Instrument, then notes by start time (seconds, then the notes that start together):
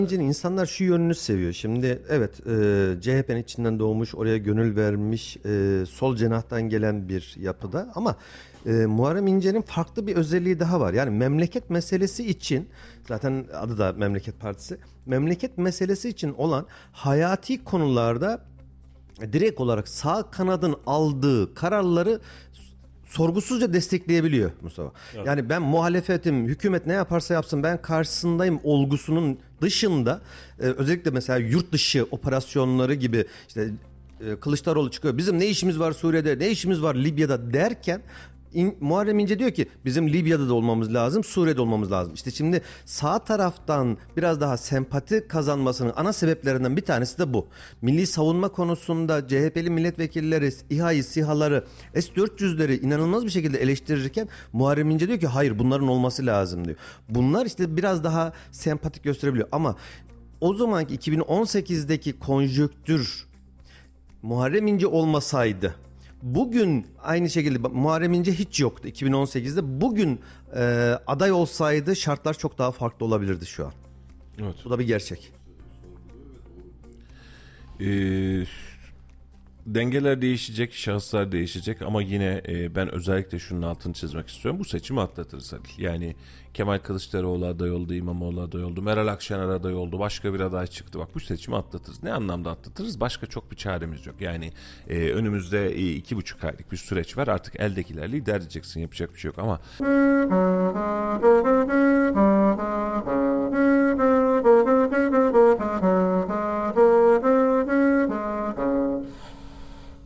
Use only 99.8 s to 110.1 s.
bassoon
99.80 C#4
100.29 F#3
100.73 G#3
101.21 A#3
101.42 C4
101.66 C#4
102.14 G3
102.56 G#3
103.04 C#3
103.50 C#4
103.97 C4
104.42 A#3
104.64 C4
104.90 C#4
105.11 C4
105.32 A#3
105.59 G#3
105.80 F#3
106.27 G#3
106.74 A#3
107.21 C4
107.65 C#4
108.08 G#3
108.55 C#3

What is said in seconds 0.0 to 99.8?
İnce'nin insanlar şu yönünü seviyor. Şimdi evet e, CHP'nin içinden doğmuş, oraya gönül vermiş, e, sol cenahtan gelen bir yapıda ama e, Muharrem İnce'nin farklı bir özelliği daha var. Yani memleket meselesi için zaten adı da Memleket Partisi. Memleket meselesi için olan hayati konularda direkt olarak sağ kanadın aldığı kararları sorgusuzca destekleyebiliyor Mustafa. Yani ben muhalefetim, hükümet ne yaparsa yapsın ben karşısındayım olgusunun dışında e, özellikle mesela yurt dışı operasyonları gibi işte Kılıçdaroğlu çıkıyor. Bizim ne işimiz var Suriye'de, ne işimiz var Libya'da derken Muharrem İnce diyor ki bizim Libya'da da olmamız lazım, Suriye'de olmamız lazım. İşte şimdi sağ taraftan biraz daha sempati kazanmasının ana sebeplerinden bir tanesi de bu. Milli savunma konusunda CHP'li milletvekilleri İHA'yı, SİHA'ları, S-400'leri inanılmaz bir şekilde eleştirirken Muharrem İnce diyor ki hayır bunların olması lazım diyor. Bunlar işte biraz daha sempatik gösterebiliyor ama o zamanki 2018'deki konjöktür Muharrem İnce olmasaydı bugün aynı şekilde Muharrem İnce hiç yoktu 2018'de. Bugün e, aday olsaydı şartlar çok daha farklı olabilirdi şu an. Evet. Bu da bir gerçek. Ee, dengeler değişecek, şahıslar değişecek ama yine e, ben özellikle şunun altını çizmek istiyorum. Bu seçimi atlatırız Halil. Yani Kemal Kılıçdaroğlu aday oldu, İmamoğlu aday oldu, Meral Akşener aday oldu, başka bir aday çıktı. Bak bu seçimi atlatırız. Ne anlamda atlatırız? Başka çok bir çaremiz yok. Yani e, önümüzde e, iki buçuk aylık bir süreç var. Artık eldekilerle idare edeceksin. Yapacak bir şey yok ama